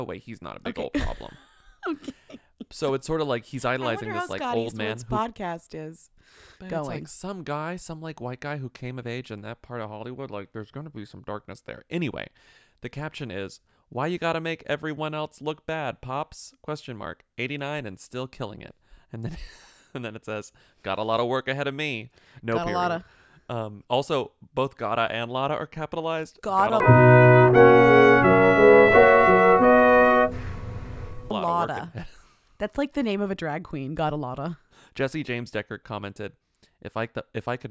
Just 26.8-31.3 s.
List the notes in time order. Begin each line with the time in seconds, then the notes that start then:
26.80 D#4 F#4 B4
26.86 B2
27.53 A#3 C#4 F#5
27.84 G#4
28.22 F#3 A#4 E5
28.56 G#3 B4
28.90 A#3 F#4 C#5
29.26 F#3 A#4
29.58 B3 B4 D#5